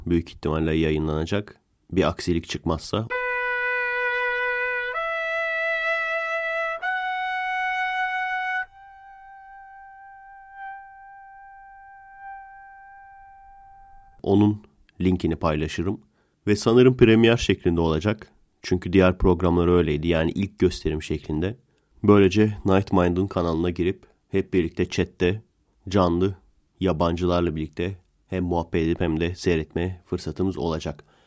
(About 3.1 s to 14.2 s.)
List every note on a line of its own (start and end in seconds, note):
3.10 4.93 B4
4.93 6.78 E5
6.81 8.65 F#5
8.65 14.19 G5